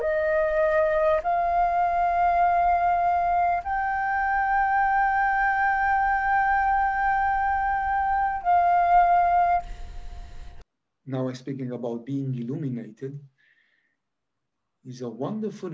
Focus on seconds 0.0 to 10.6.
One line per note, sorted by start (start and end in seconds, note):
0.00 1.20 D#5
1.23 3.63 F5
3.63 8.42 G5
8.42 9.62 F5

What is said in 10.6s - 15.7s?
now I'm speaking about being illuminated, is a wonderful